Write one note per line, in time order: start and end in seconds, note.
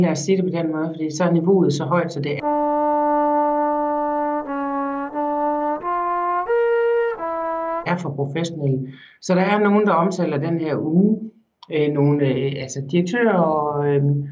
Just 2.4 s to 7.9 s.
2.40 4.45 D4
4.45 5.12 C#4
5.12 5.80 D4
5.81 6.46 F4
6.46 7.14 A#4
7.18 7.85 E4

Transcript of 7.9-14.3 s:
er for professionelle. Så der er nogen, der omtaler den her uge, øh, nogle øh, altså direktører og, øh,